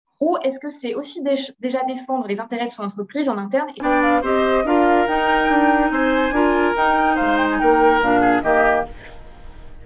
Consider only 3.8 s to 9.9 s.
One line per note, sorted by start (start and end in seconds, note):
3.80 4.22 B3
3.80 4.22 D4
3.80 4.21 D5
3.80 4.02 G5
4.02 4.23 F5
4.21 4.64 C4
4.21 4.65 G4
4.21 4.63 C5
4.21 4.66 D#5
4.64 5.06 D4
4.64 5.07 F4
4.64 5.92 A#4
4.64 5.07 F5
5.07 5.49 D#4
5.07 6.33 D#4
5.07 5.90 G5
5.49 5.90 D4
5.90 6.30 C4
5.90 6.34 C5
5.90 6.74 G#5
6.30 6.72 D4
6.30 6.75 F4
6.30 7.15 A#4
6.76 7.17 D#4
6.76 8.02 D#4
6.76 7.16 G5
7.15 7.61 G#3
7.15 7.57 C5
7.15 7.37 F5
7.37 7.47 G5
7.50 7.59 G#5
7.59 8.00 A#3
7.59 8.20 A#4
7.59 8.01 G5
8.00 8.42 A#2
8.00 8.43 D4
8.00 8.42 F5
8.20 8.41 G#4
8.42 8.85 D#3
8.42 8.85 A#3
8.42 8.85 G4
8.42 8.84 D#5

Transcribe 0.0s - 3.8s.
Ou est-ce que c'est aussi déjà défendre les intérêts de son entreprise en interne et